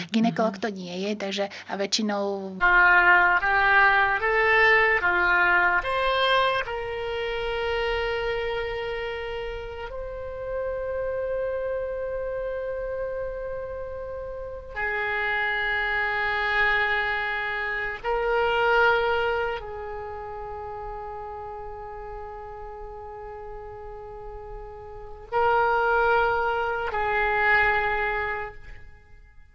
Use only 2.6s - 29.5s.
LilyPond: \new Staff \with { instrumentName = "oboe" } { \time 4/4 \tempo 4 = 74 f'4 g'4 a'4 f'4 | c''4 ais'2.~ | ais'4 c''2.~ | c''2. gis'4~ |
gis'2. ais'4~ | ais'4 gis'2.~ | gis'1 | ais'2 gis'2 | }